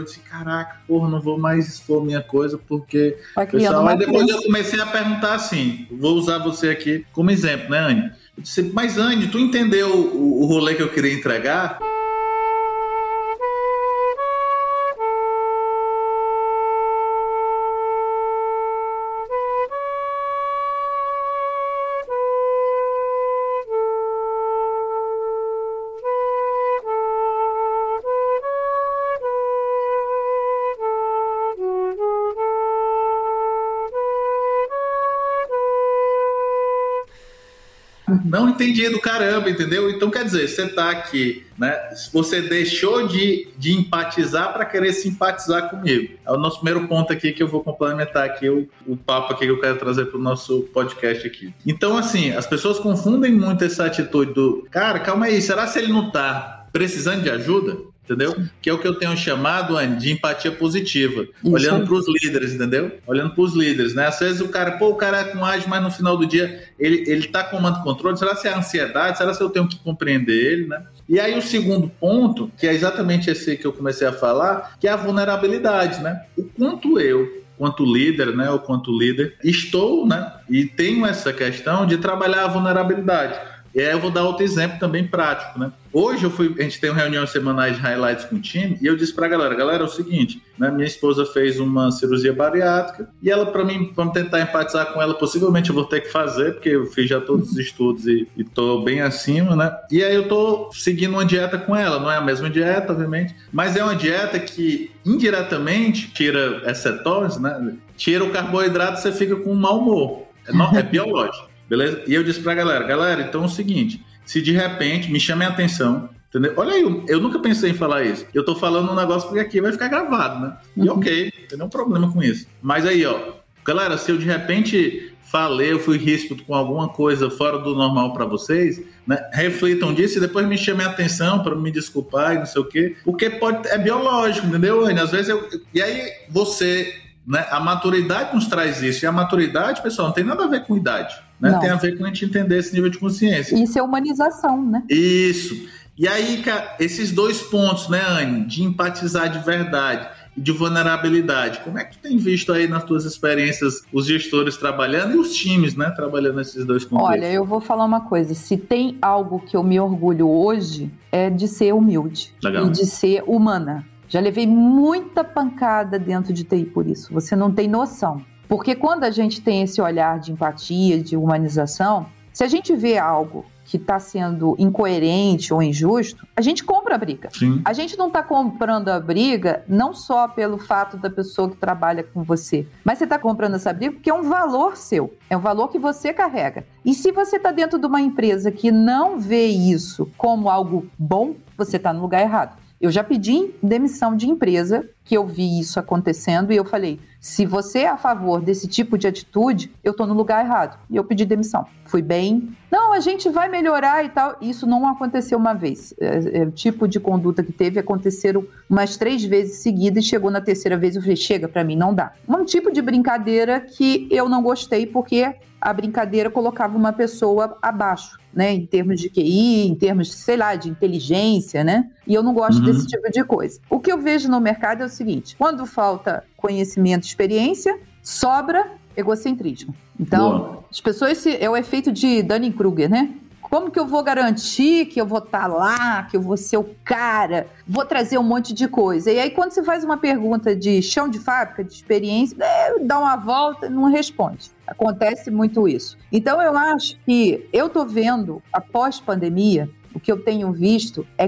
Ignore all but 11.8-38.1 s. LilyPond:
\new Staff \with { instrumentName = "saxophone" } { \time 4/4 \tempo 4 = 76 a'2 b'4 cis''4 | a'1~ | a'4. b'8 cis''2~ | cis''4 b'2 a'4~ |
a'2 b'4 a'4~ | a'8 b'8 cis''4 b'2 | a'4 fis'8 gis'8 a'2 | b'4 cis''4 b'2 | }